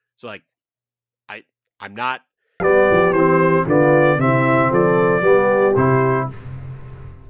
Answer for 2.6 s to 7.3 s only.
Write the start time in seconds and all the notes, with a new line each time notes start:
2.60 G3 B3 G4 D5
2.91 F3
3.11 E3 C4 C5
3.65 D3 B3 F4 D5
4.17 C3 C4 E4 E5
4.71 F3 A4 D5
5.21 G3 B3 G4
5.75 C3 E4 C5